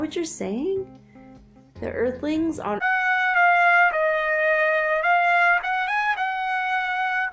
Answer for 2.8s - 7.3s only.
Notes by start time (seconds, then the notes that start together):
2.80 F#5
3.35 F5
3.92 D#5
5.02 F5
5.63 F#5
5.87 G#5
6.16 F#5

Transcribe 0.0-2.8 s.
what you're saying? The Earthlings on